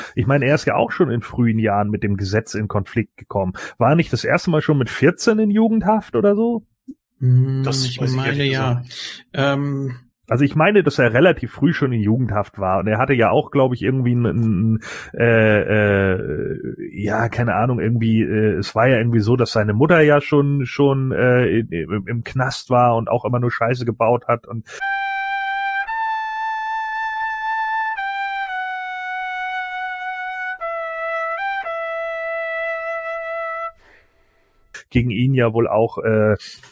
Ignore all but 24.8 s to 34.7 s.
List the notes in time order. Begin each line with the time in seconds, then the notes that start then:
24.80 G5
25.86 A5
27.96 G5
28.47 F#5
30.59 E5
31.37 G5
31.64 E5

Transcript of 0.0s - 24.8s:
Ich meine, er ist ja auch schon in frühen Jahren mit dem Gesetz in Konflikt gekommen. War nicht das erste Mal schon mit 14 in Jugendhaft oder so? Hm, Das ich meine ja. Ähm, Also ich meine, dass er relativ früh schon in Jugendhaft war und er hatte ja auch, glaube ich, irgendwie ein, äh, äh, ja keine Ahnung irgendwie. Äh, es war ja irgendwie so, dass seine Mutter ja schon schon äh, im, im Knast war und auch immer nur Scheiße gebaut hat und